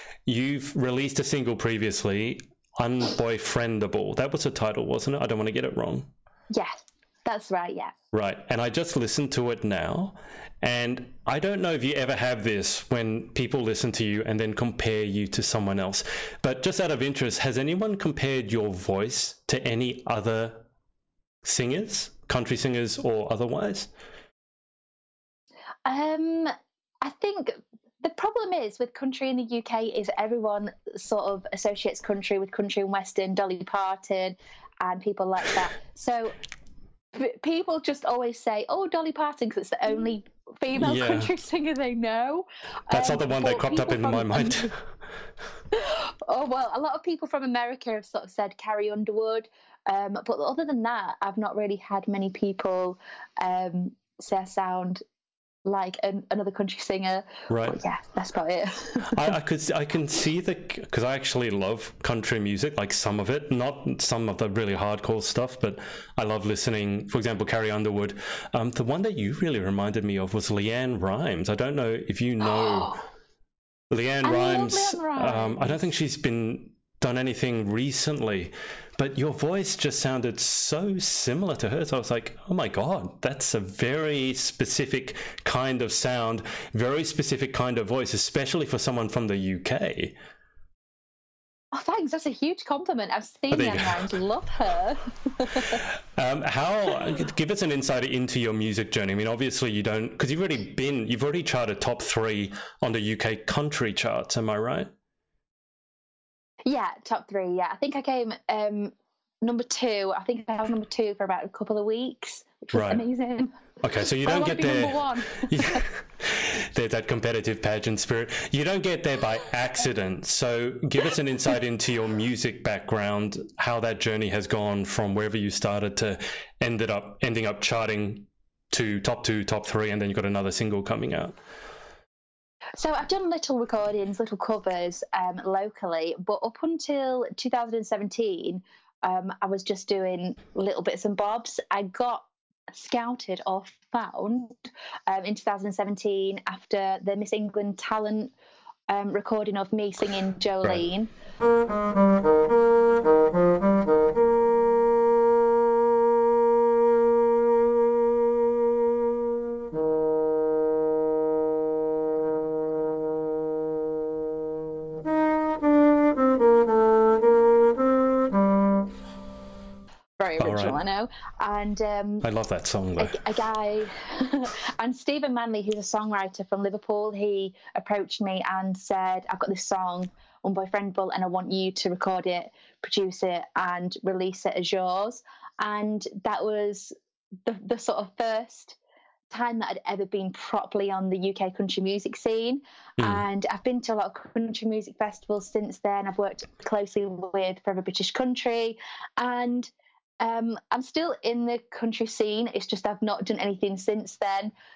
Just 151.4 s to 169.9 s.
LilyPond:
\new Staff \with { instrumentName = "bassoon" } { \time 4/4 \tempo 4 = 110 ais8 gis8 g8 dis8 ais4 dis8 f8 | g8 dis8 ais2.~ | ais1~ | ais2.~ ais16 dis8.~ |
dis1~ | dis1~ | dis4 dis'4 d'4 c'8 ais8 | a4 ais4 c'4 g4 | }